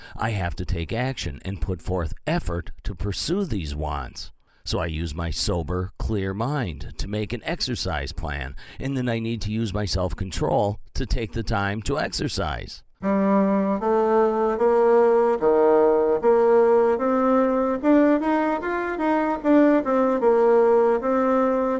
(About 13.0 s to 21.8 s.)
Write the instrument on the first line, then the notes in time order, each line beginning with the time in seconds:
bassoon
13.02 G3
13.80 A3
14.57 A#3
15.40 D#3
16.21 A#3
16.97 C4
17.82 D4
18.20 D#4
18.61 F4
18.98 D#4
19.43 D4
19.84 C4
20.20 A#3
21.00 C4